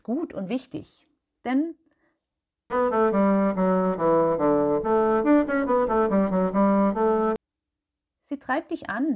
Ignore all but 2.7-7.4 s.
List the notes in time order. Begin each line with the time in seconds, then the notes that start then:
2.70 B3
2.91 A3
3.11 G3
3.55 F#3
3.97 E3
4.37 D3
4.83 A3
5.23 D4
5.47 C#4
5.66 B3
5.88 A3
6.09 G3
6.30 F#3
6.52 G3
6.93 A3